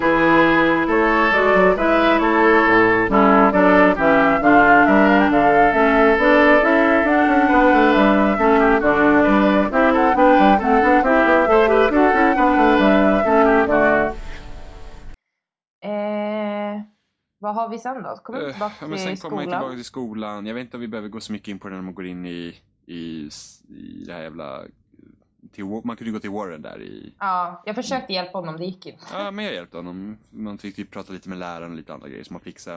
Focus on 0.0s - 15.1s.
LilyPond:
<<
  \new Staff \with { instrumentName = "flute" } { \time 4/4 \tempo 4 = 136 b'2 cis''4 d''4 | e''4 cis''2 a'4 | d''4 e''4 f''4 e''8 f''16 g''16 | f''4 e''4 d''4 e''4 |
fis''2 e''2 | d''2 e''8 fis''8 g''4 | fis''4 e''2 fis''4~ | fis''4 e''2 d''4 | }
  \new Staff \with { instrumentName = "oboe" } { \time 4/4 gis'2 a'2 | b'4 a'2 e'4 | a'4 g'4 f'4 ais'4 | a'1~ |
a'4 b'2 a'8 g'8 | fis'4 b'4 g'8 a'8 b'4 | a'4 g'4 c''8 b'8 a'4 | b'2 a'8 g'8 fis'4 | }
  \new Staff \with { instrumentName = "clarinet" } { \time 4/4 e'2. fis'4 | e'2. cis'4 | d'4 cis'4 d'2~ | d'4 cis'4 d'4 e'4 |
d'2. cis'4 | d'2 e'4 d'4 | c'8 d'8 e'4 a'8 g'8 fis'8 e'8 | d'2 cis'4 a4 | }
  \new Staff \with { instrumentName = "bassoon" } { \time 4/4 e2 a4 gis8 fis8 | gis4 a4 a,4 g4 | fis4 e4 d4 g4 | d4 a4 b4 cis'4 |
d'8 cis'8 b8 a8 g4 a4 | d4 g4 c'4 b8 g8 | a8 b8 c'8 b8 a4 d'8 cis'8 | b8 a8 g4 a4 d4 | }
>>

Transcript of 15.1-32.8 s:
Eh, vad har vi sen då? Kommer vi Eh, tillbaka ja, men till sen kommer man skolan? tillbaka till skolan. Jag vet inte om vi behöver gå så mycket in på det när man går in i, i, i det här jävla... Till, man kunde gå till Warren där i... Ja, jag försökte hjälpa honom, det gick inte. Ja, men jag hjälpte honom. Man fick typ prata lite med läraren och lite andra grejer som man fixade.